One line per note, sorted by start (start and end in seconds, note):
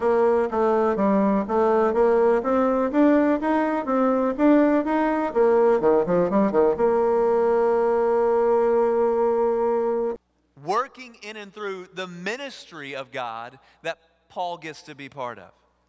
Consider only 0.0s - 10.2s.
0.00 0.48 A#3
0.50 0.96 A3
0.96 1.44 G3
1.48 1.93 A3
1.93 2.42 A#3
2.43 2.91 C4
2.91 3.40 D4
3.40 3.85 D#4
3.85 4.34 C4
4.37 4.84 D4
4.84 5.33 D#4
5.33 5.80 A#3
5.80 6.04 D#3
6.06 6.30 F3
6.30 6.51 G3
6.51 6.75 D#3
6.77 10.15 A#3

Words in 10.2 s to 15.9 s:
working in and through the ministry of God that Paul gets to be part of.